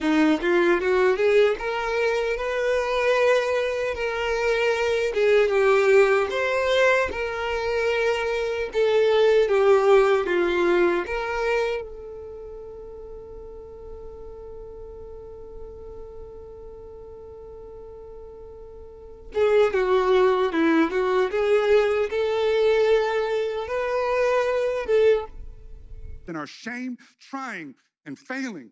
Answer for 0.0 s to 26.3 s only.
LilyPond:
\new Staff \with { instrumentName = "violin" } { \time 4/4 \tempo 4 = 76 dis'8 f'8 fis'8 gis'8 ais'4 b'4~ | b'4 ais'4. gis'8 g'4 | c''4 ais'2 a'4 | g'4 f'4 ais'4 a'4~ |
a'1~ | a'1~ | a'8 gis'8 fis'4 e'8 fis'8 gis'4 | a'2 b'4. a'8 | }